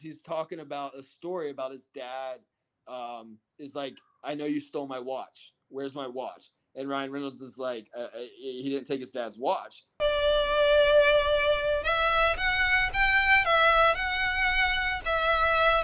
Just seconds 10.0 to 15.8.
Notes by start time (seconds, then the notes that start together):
10.00 D5
11.83 E5
12.37 F#5
12.93 G5
13.44 E5
13.94 F#5
15.05 E5